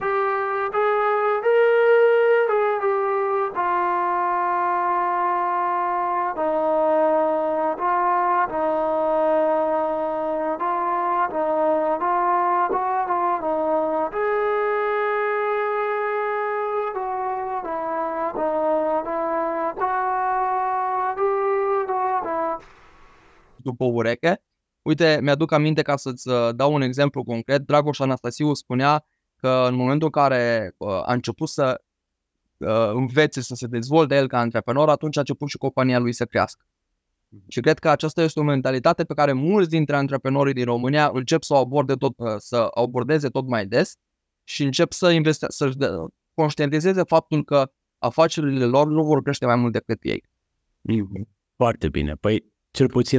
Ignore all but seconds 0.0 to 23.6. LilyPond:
\new Staff \with { instrumentName = "trombone" } { \time 4/4 \tempo 4 = 85 g'4 gis'4 ais'4. gis'8 | g'4 f'2.~ | f'4 dis'2 f'4 | dis'2. f'4 |
dis'4 f'4 fis'8 f'8 dis'4 | gis'1 | fis'4 e'4 dis'4 e'4 | fis'2 g'4 fis'8 e'8 | }